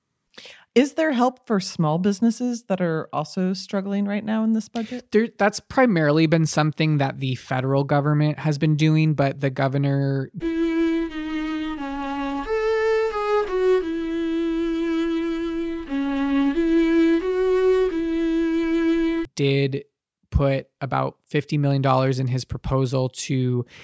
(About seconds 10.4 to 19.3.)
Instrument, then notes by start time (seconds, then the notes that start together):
viola
10.42 E4
11.10 D#4
11.77 C#4
12.45 A4
13.11 G#4
13.48 F#4
13.81 E4
15.87 C#4
16.54 E4
17.21 F#4
17.90 E4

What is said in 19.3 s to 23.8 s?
did put about $50 million in his proposal to